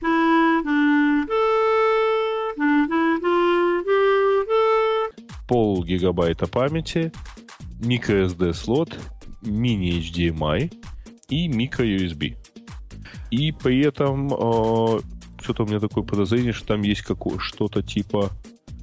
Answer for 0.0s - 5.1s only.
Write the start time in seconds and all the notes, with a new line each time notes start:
0.02 E4
0.63 D4
1.27 A4
2.56 D4
2.87 E4
3.20 F4
3.84 G4
4.46 A4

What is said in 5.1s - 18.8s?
пол гигабайта памяти, microSD слот, мини HDMI и micro USB. И при этом э, что-то у меня такое подозрение, что там есть какое, что-то типа